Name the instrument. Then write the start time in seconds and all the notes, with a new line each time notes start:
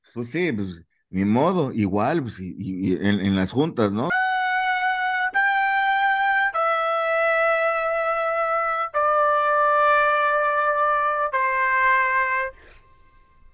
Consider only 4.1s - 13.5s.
trumpet
4.10 F#5
5.33 G5
6.53 E5
8.93 D5
11.32 C5